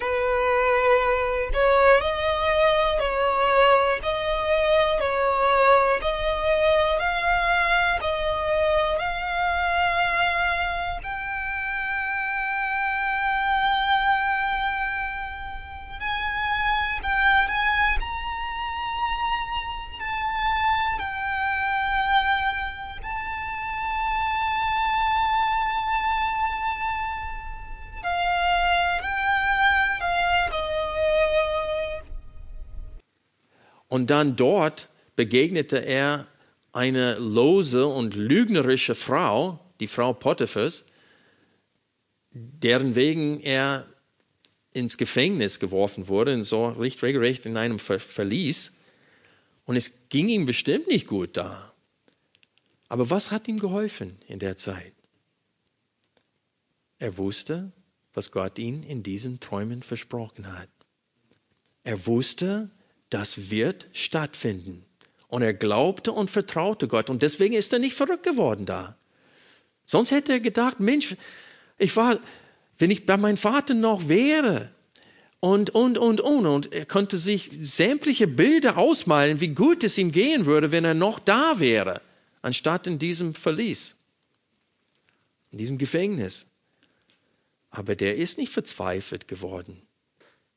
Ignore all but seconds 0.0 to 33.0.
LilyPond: \new Staff \with { instrumentName = "violin" } { \time 4/4 \tempo 4 = 60 b'4. cis''8 dis''4 cis''4 | dis''4 cis''4 dis''4 f''4 | dis''4 f''2 g''4~ | g''1 |
gis''4 g''8 gis''8 ais''2 | a''4 g''2 a''4~ | a''1 | f''4 g''4 f''8 dis''4. | }